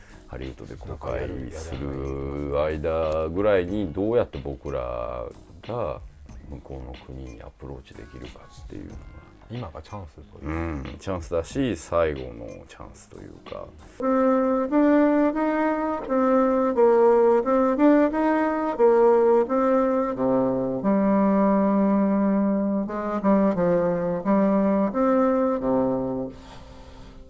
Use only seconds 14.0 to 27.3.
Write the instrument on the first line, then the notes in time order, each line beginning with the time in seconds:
bassoon
14.00 C4
14.70 D4
15.33 D#4
16.07 C4
16.75 A#3
17.44 C4
17.76 D4
18.11 D#4
18.77 A#3
19.48 C4
20.15 C3
20.82 G3
22.86 G#3
23.22 G3
23.55 F3
24.24 G3
24.92 C4
25.60 C3